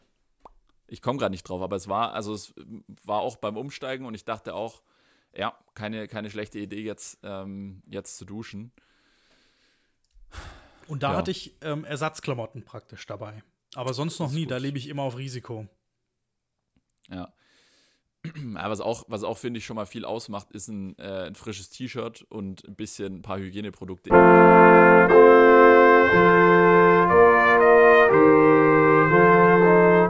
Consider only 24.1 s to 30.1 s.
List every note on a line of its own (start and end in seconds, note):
24.10 25.08 F3
24.10 25.10 A3
24.10 25.07 C4
24.10 25.08 F4
25.07 26.08 A3
25.07 26.11 C4
25.07 26.07 F4
25.07 27.08 C5
26.09 27.10 F3
26.09 28.08 F4
26.09 27.09 A4
27.09 28.10 A#3
27.09 29.09 A#4
27.09 27.59 D5
27.59 28.09 D#5
28.08 29.10 D#3
28.08 29.08 G4
28.08 30.10 C5
29.09 30.10 F3
29.09 29.59 F4
29.09 30.09 A4
29.64 30.10 D#4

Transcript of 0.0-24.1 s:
Ich komme gerade nicht drauf, aber es war, also es war auch beim Umsteigen und ich dachte auch, ja, keine, keine schlechte Idee, jetzt, ähm, jetzt zu duschen. Und da ja. hatte ich ähm, Ersatzklamotten praktisch dabei. Aber sonst noch nie. Da gut. lebe ich immer auf Risiko. Ja. Aber was auch, was auch finde ich, schon mal viel ausmacht, ist ein, äh, ein frisches T-Shirt und ein bisschen ein paar Hygieneprodukte